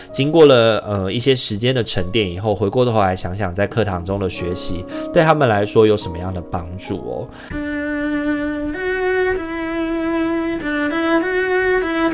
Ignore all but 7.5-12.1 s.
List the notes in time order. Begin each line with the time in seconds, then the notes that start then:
7.51 D4
8.73 F#4
9.36 E4
10.62 D4
10.90 E4
11.21 F#4
11.82 E4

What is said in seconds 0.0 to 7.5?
经过了呃一些时间的沉淀以后，回过头来想想，在课堂中的学习对他们来说有什么样的帮助哦。